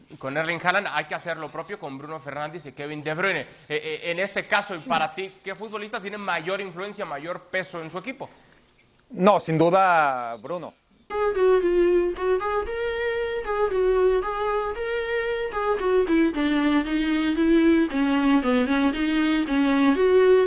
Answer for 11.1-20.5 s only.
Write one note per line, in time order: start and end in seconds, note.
11.10 11.35 G#4
11.35 11.61 F#4
11.61 12.13 F4
12.16 12.40 F#4
12.40 12.66 G#4
12.66 13.44 A#4
13.45 13.70 G#4
13.70 14.22 F#4
14.22 14.74 G#4
14.75 15.52 A#4
15.52 15.78 G#4
15.79 16.05 F#4
16.07 16.33 E4
16.33 16.85 D4
16.85 17.35 D#4
17.35 17.88 E4
17.90 18.42 C#4
18.42 18.66 B3
18.66 18.92 C#4
18.93 19.45 D#4
19.47 19.95 C#4
19.95 20.46 F#4